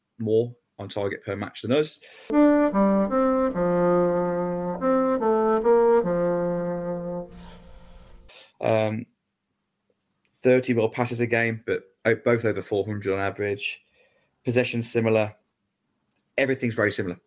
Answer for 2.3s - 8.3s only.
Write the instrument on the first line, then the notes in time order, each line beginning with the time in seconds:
bassoon
2.30 D4
2.72 G3
3.09 C4
3.54 F3
4.80 C4
5.19 A3
5.62 A#3
6.03 F3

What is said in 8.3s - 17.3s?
Um, 30 more passes a game, but both over 400 on average. Possession similar, everything's very similar.